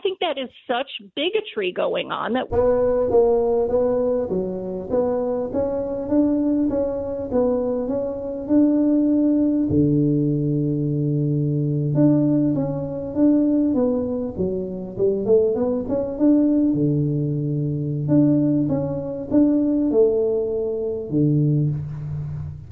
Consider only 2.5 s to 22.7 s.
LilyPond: \new Staff \with { instrumentName = "tuba" } { \time 4/4 \tempo 4 = 100 b4 ais4 b4 fis4 | b4 cis'4 d'4 cis'4 | b4 cis'4 d'2 | d2.~ d8. d'16~ |
d'8. cis'4 d'4 b4 fis16~ | fis8. g8 a8 b8 cis'8 d'4 d16~ | d2 d'4 cis'4 | d'4 a2 d4 | }